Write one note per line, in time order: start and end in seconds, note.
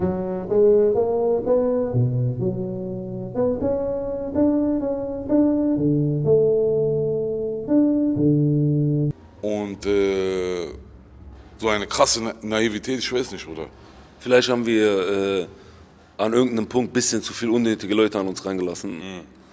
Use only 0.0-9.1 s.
0.00 0.48 F#3
0.49 0.94 G#3
0.94 1.42 A#3
1.45 1.93 B3
1.93 2.39 B2
2.39 3.34 F#3
3.34 3.58 B3
3.60 4.32 C#4
4.34 4.80 D4
4.80 5.28 C#4
5.28 5.76 D4
5.76 6.24 D3
6.24 7.67 A3
7.67 8.15 D4
8.16 9.11 D3